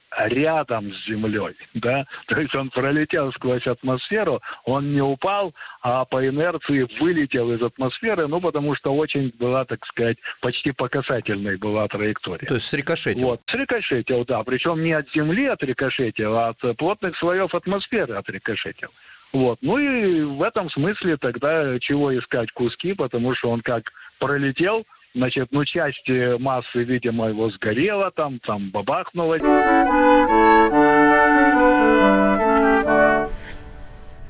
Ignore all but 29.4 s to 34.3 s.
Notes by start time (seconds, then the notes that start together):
29.40 D4 F#4 A4 F#5
29.64 C#4 E4
29.85 B3 D4 B4 G#5
30.26 A3 E4 C#5 A5
30.68 D3 D4 A4 F#5
31.08 D4
31.34 C#4
31.52 B3 B4
31.78 A3
31.95 G3 E5
32.38 A3 C#4 A4
32.62 G4
32.81 D3 A3 F#4 D5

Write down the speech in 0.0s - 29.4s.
рядом с Землей, да, то есть он пролетел сквозь атмосферу, он не упал, а по инерции вылетел из атмосферы, ну, потому что очень была, так сказать, почти по касательной была траектория. То есть срикошетил. Вот, срикошетил, да, причем не от Земли отрикошетил, а от плотных слоев атмосферы отрикошетил. Вот. Ну и в этом смысле тогда чего искать куски, потому что он как пролетел, значит, ну, часть э, массы, видимо, его сгорела там, там бабахнуло